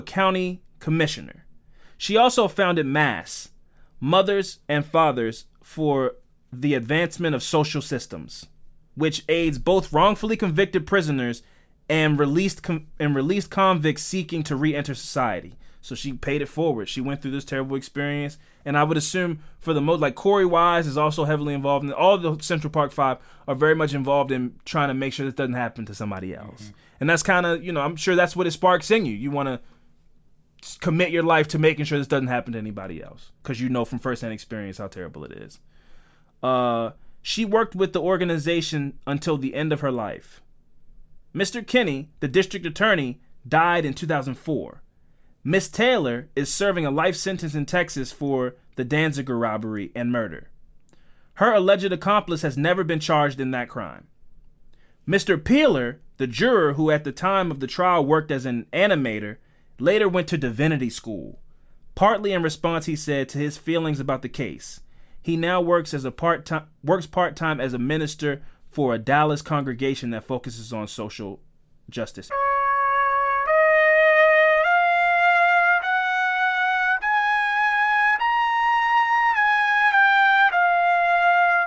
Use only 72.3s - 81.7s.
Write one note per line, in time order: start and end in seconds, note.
72.30 73.47 C#5
73.47 74.64 D#5
74.64 75.81 F5
75.82 77.00 F#5
77.01 78.18 G#5
78.19 79.35 A#5
79.35 79.91 G#5
79.91 80.50 G5
80.51 81.67 F5